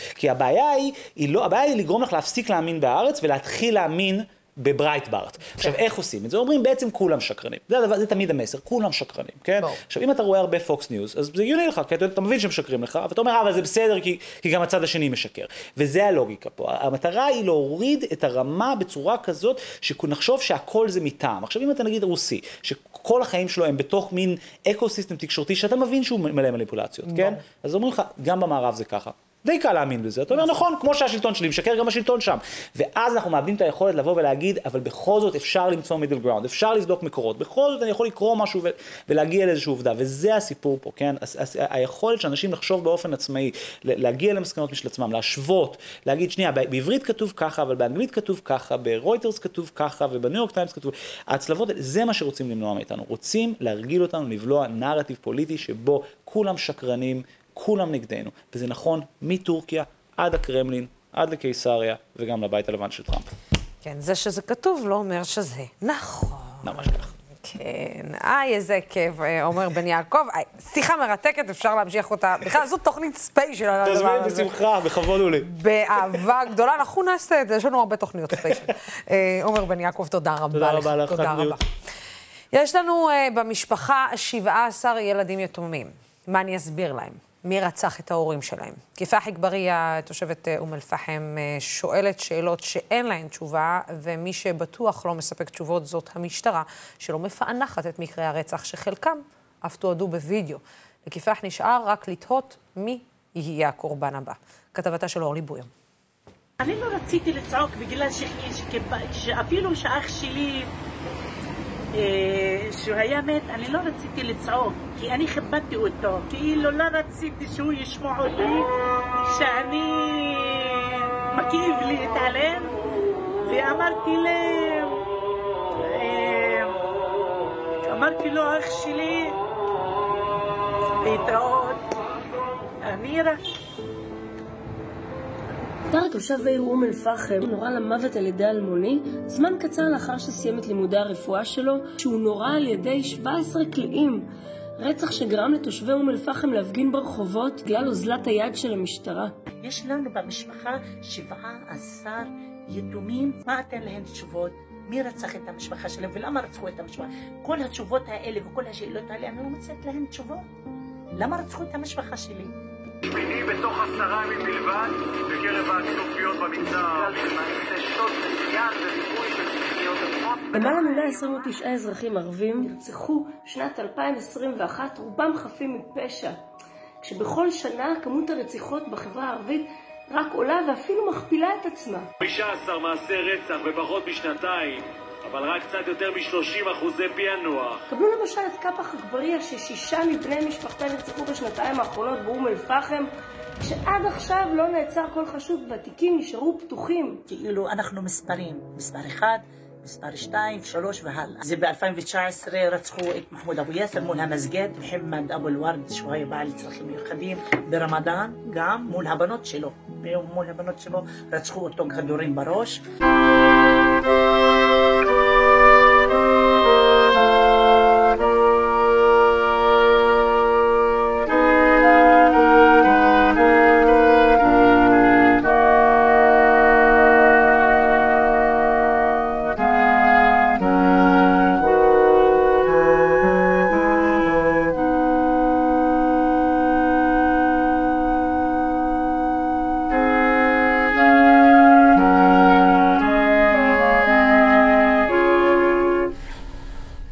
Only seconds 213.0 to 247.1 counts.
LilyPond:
<<
  \new Staff \with { instrumentName = "flute" } { \time 4/4 \tempo 4 = 58 c''4 e''4 d''4 dis''4 | f''4 d''2. | dis''8 f''8 fis''4 f''2 | dis''1 |
f''4 fis''2 gis''4~ | gis''4 fis''2.~ | fis''2. f''4 | fis''4 dis''8 cis''8 dis''4 cis''4 | }
  \new Staff \with { instrumentName = "oboe" } { \time 4/4 g'4 c''4 d''4 c''4~ | c''4 ais'2. | gis'4 ais'8 b'8 gis'8 b'8 ais'8 gis'8 | fis'1 |
gis'4 ais'4 b'2~ | b'1~ | b'2 gis'2 | ais'4 gis'2. | }
  \new Staff \with { instrumentName = "clarinet" } { \time 4/4 e'4 g'2. | f'1 | dis'2. d'4 | ais1 |
b4 cis'4 fis'2 | e'4 dis'2.~ | dis'2. cis'4~ | cis'4. c'16 ais16 c'4 f'4 | }
  \new Staff \with { instrumentName = "bassoon" } { \time 4/4 c4 c'4 b4 c'8 ais8 | a4 ais2. | b4 ais8 gis8 ais4 ais,4 | dis1 |
gis4 fis4 dis4 e8 fis8 | gis8 e8 b2.~ | b2 c'4 cis'4 | fis4 gis2 cis4 | }
>>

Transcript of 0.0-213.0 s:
כי הבעיה היא, היא לא, הבעיה היא לגרום לך להפסיק להאמין בהארץ ולהתחיל להאמין בברייטברט. כן. עכשיו, איך עושים את זה? אומרים, בעצם כולם שקרנים. זה, הדבר, זה תמיד המסר, כולם שקרנים, כן? בוא. עכשיו, אם אתה רואה הרבה פוקס ניוז, אז זה הגיוני לך, כי אתה, אתה מבין שהם משקרים לך, ואתה אומר, אה, אבל זה בסדר, כי, כי גם הצד השני משקר. וזה הלוגיקה פה. המטרה היא להוריד את הרמה בצורה כזאת, שנחשוב שהכל זה מטעם. עכשיו, אם אתה נגיד רוסי, שכל החיים שלו הם בתוך מין אקו תקשורתי, שאתה מבין שהוא מלא מניפולציות, בוא. כן? אז אומרים לך, גם במערב זה ככה. די קל להאמין בזה. אתה אומר, נכון, כמו שהשלטון שלי משקר, גם השלטון שם. ואז אנחנו מאבדים את היכולת לבוא ולהגיד, אבל בכל זאת אפשר למצוא middle ground, אפשר לבדוק מקורות, בכל זאת אני יכול לקרוא משהו ולהגיע לאיזושהי עובדה, וזה הסיפור פה, כן? היכולת של אנשים לחשוב באופן עצמאי, להגיע למסקנות משל עצמם, להשוות, להגיד, שנייה, בעברית כתוב ככה, אבל באנגלית כתוב ככה, ברויטרס כתוב ככה, ובניו יורק טיימס כתוב, ההצלבות, זה מה שרוצים למנוע מאיתנו. רוצים להרגיל אותנו לבלוע נרטיב פוליטי שבו כולם שקרנים, כולם נגדנו, וזה נכון מטורקיה עד הקרמלין, עד לקיסריה וגם לבית הלבן של טראמפ. כן, זה שזה כתוב לא אומר שזה נכון. ממש ככה. כן, איי, איזה כיף, אה, עומר בן יעקב. שיחה מרתקת, אפשר להמשיך אותה. בכלל, זו תוכנית ספיישל על הדבר הזה. תזמין בשמחה, בכבוד הוא לי. באהבה גדולה, אנחנו נעשה את זה, יש לנו הרבה תוכניות ספיישל. אה, עומר בן יעקב, תודה רבה לך. תודה רבה לך, תודה רבה. יש לנו אה, במשפחה 17 ילדים יתומים. מה אני אסביר להם? מי רצח את ההורים שלהם. כיפאח אגבריה, תושבת אה, אום אל-פחם, אה, שואלת שאלות שאין להן תשובה, ומי שבטוח לא מספק תשובות זאת המשטרה, שלא מפענחת את מקרי הרצח, שחלקם אף תועדו בווידאו. לכיפאח נשאר רק לתהות מי יהיה הקורבן הבא. כתבתה של אורלי בוים. אני לא רציתי לצעוק בגלל שאפילו שאח שלי שהוא היה מת, אני לא רציתי לצעוק, כי אני כיבדתי אותו. כאילו לא רציתי שהוא ישמע אותי, שאני מכאיב לי את הלב, ואמרתי להם, אה, אמרתי לו, אח שלי, להתראות, אני רק... טארק תושב בעיר אום אל-פחם נורה למוות על ידי אלמוני זמן קצר לאחר שסיים את לימודי הרפואה שלו, שהוא נורה על ידי 17 קליעים. רצח שגרם לתושבי אום אל-פחם להפגין ברחובות בגלל אוזלת היד של המשטרה. יש לנו במשפחה 17 יתומים, מה אתן להם תשובות? מי רצח את המשפחה שלהם ולמה רצחו את המשפחה? כל התשובות האלה וכל השאלות האלה, אני לא מוצאת להם תשובות. למה רצחו את המשפחה שלי? שמיני בתוך עשרה ימים בלבד בקרב הכתוביות במגזר למעלה מ-129 אזרחים ערבים נרצחו בשנת 2021, רובם חפים מפשע. כשבכל שנה כמות הרציחות בחברה הערבית רק עולה ואפילו מכפילה את עצמה. 15 מעשי רצח בפחות משנתיים אבל רק קצת יותר מ-30 אחוזי פענוח. קבלו למשל את קאפח אגבריה ששישה מבני משפחתה נרצחו בשנתיים האחרונות באום אל-פחם שעד עכשיו לא נעצר כל חשוד והתיקים נשארו פתוחים. כאילו אנחנו מספרים, מספר אחד, מספר 2, 3 והלאה. זה ב-2019 רצחו את מחמוד אבו יאסר מול המסגד, מוחמד אבו אל-ורד, שהוא היה בעל צרכים מיוחדים, ברמדאן, גם מול הבנות שלו. מול הבנות שלו רצחו אותו כדורים בראש.